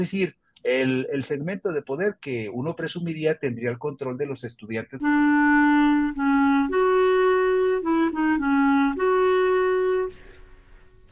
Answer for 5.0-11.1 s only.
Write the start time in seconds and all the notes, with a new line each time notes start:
5.00 D4
6.14 C#4
6.69 F#4
7.81 E4
8.12 D#4
8.38 C#4
8.95 F#4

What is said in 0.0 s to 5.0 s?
decir, el, segmento de poder que uno presumiría tendría el control de los estudiantes